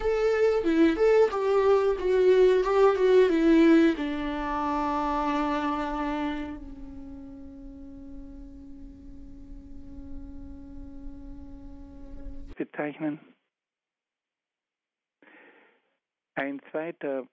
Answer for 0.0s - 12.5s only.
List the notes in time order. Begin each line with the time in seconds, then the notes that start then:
0.00 A4
0.64 E4
0.96 A4
1.30 G4
1.98 F#4
2.63 G4
2.96 F#4
3.29 E4
3.96 D4
6.57 C#4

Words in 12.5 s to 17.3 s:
bezeichnen? Ein zweiter